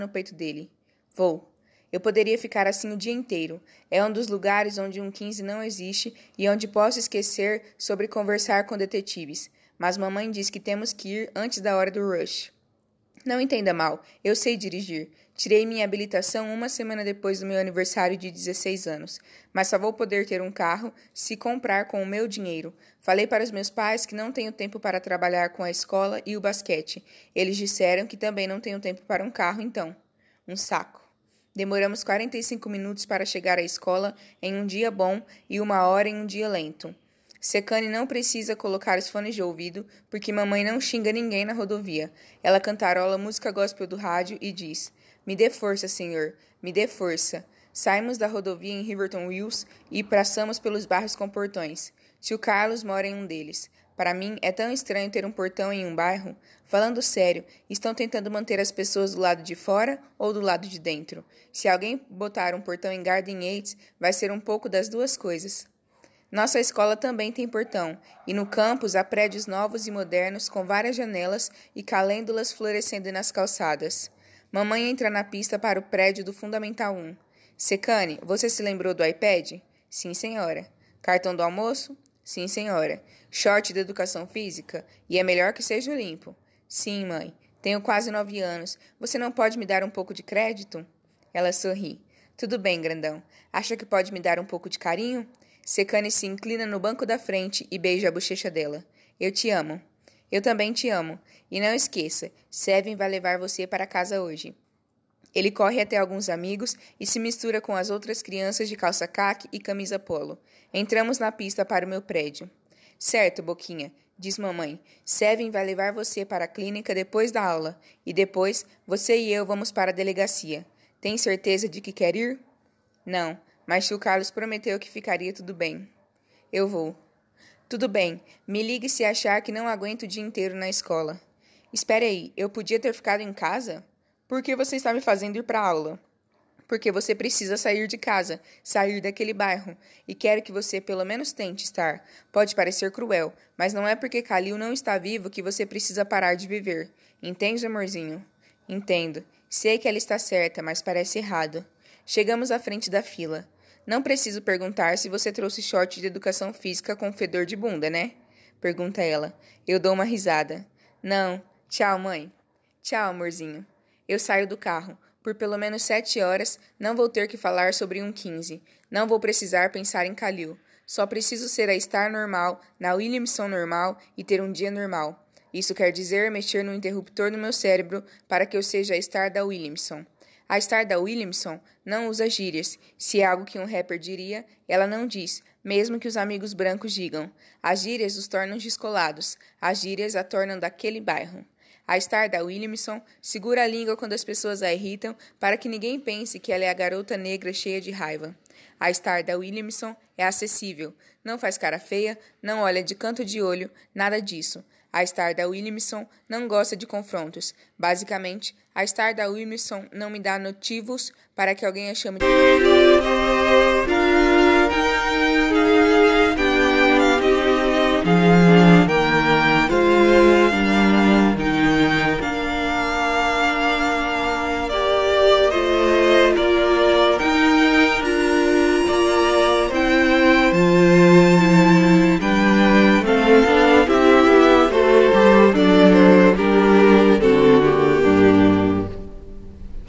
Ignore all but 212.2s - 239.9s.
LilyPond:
<<
  \new Staff \with { instrumentName = "violin" } { \time 4/4 \tempo 4 = 72 c''8 d''8 dis''4 f''4 g''4 | f''4 g''8. f''16 dis''4 f''4 | g''4 f''2 g''4 | f''2. d''4 |
dis''4 d''4 g''4 ais''4~ | ais''4 g''4 a''2 | g''4 f''4 e''4 c''4 | d''8 c''8 ais'4 a'8 g'4. | }
  \new Staff \with { instrumentName = "violin" } { \time 4/4 g'4 c''4 ais'2 | gis'4 g'2 gis'4 | ais'4 c''4 ais'2~ | ais'1 |
c''4 ais'2. | d''4 c''2. | b'4 a'4 g'4 a'4 | d'4 g'4 fis'4 d'4 | }
  \new Staff \with { instrumentName = "viola" } { \time 4/4 dis'8 f'8 g'4 f'4 dis'4~ | dis'4 d'4 dis'4. d'8 | ais4 f'4 d'4 dis'4 | d'2. g'4 |
f'2 dis'4 f'4~ | f'4 e'4 f'4 e'4 | d'4 c'8 d'8 e'4 fis'8 g'8 | a'4 d'4 c'8 ais4. | }
  \new Staff \with { instrumentName = "cello" } { \time 4/4 c'2 d'4 dis'4~ | dis'4 b4 c'4 f4 | dis4 gis4 g4 dis4 | ais1 |
a4 ais4 dis'4 d'4 | ais4 c'4 f2 | g4 a8 b8 c'8 b8 a8 g8 | fis4 g4 d4 g,4 | }
>>